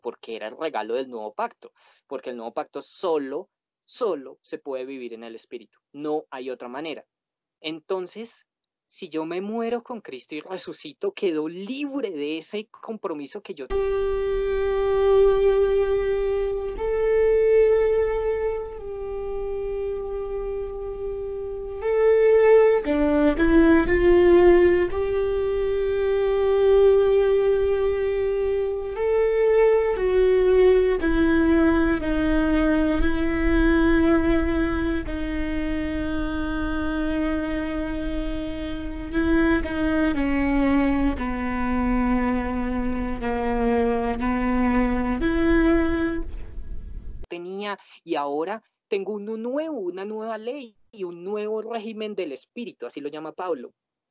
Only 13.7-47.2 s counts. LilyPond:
\new Staff \with { instrumentName = "viola" } { \time 4/4 \tempo 4 = 59 g'2. a'4~ | a'4 g'2. | a'4 d'8 e'8 f'4 g'4~ | g'2. a'4 |
fis'4 e'4 dis'4 e'4~ | e'4 dis'2.~ | dis'4 e'8 dis'8 cis'4 b4~ | b4 ais4 b4 e'4 | }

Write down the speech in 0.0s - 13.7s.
porque era el regalo del nuevo pacto, porque el nuevo pacto solo, solo se puede vivir en el Espíritu, no hay otra manera. Entonces, si yo me muero con Cristo y resucito, quedo libre de ese compromiso que yo